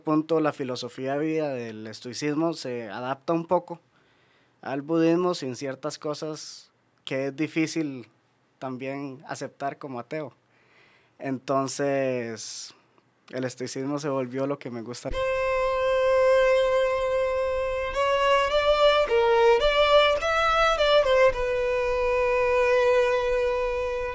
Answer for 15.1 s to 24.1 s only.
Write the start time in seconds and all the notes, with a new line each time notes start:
15.13 C5
17.93 C#5
18.50 D5
19.08 A#4
19.59 D5
20.21 E5
20.77 D5
21.04 C5
21.33 B4